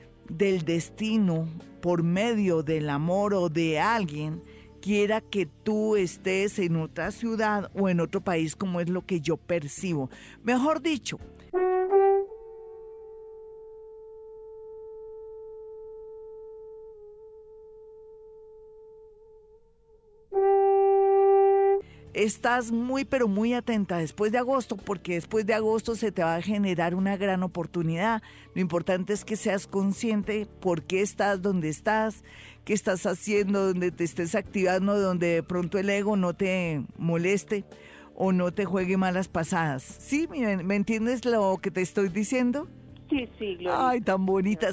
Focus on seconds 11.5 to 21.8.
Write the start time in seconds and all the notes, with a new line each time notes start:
11.53 F#4
11.90 G4
12.27 A4
20.32 G4